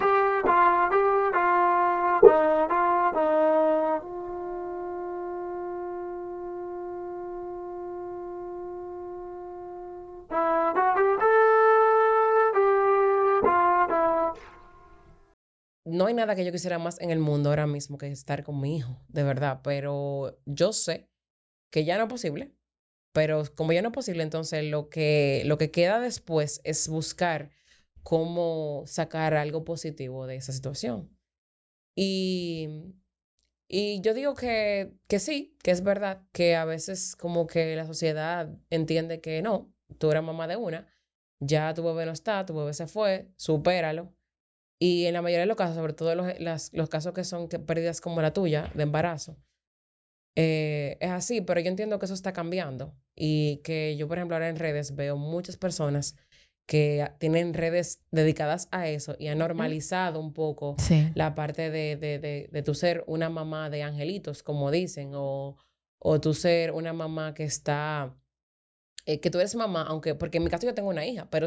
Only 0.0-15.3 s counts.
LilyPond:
\new Staff \with { instrumentName = "trombone" } { \time 4/4 \tempo 4 = 134 g'4 f'4 g'4 f'4~ | f'4 dis'4 f'4 dis'4~ | dis'4 f'2.~ | f'1~ |
f'1~ | f'2. e'4 | fis'8 g'8 a'2. | g'2 f'4 e'4 | }